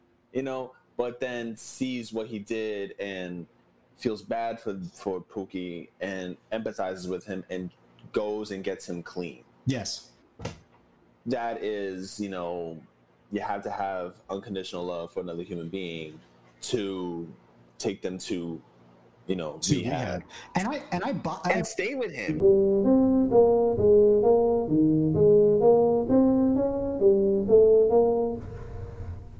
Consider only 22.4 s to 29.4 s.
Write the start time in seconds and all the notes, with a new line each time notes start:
22.40 G3
22.83 C4
23.31 A#3
23.77 G#3
24.22 A#3
24.68 D#3
25.14 G#3
25.60 A#3
26.09 C4
26.55 C#4
26.99 G3
27.48 A3
27.89 A#3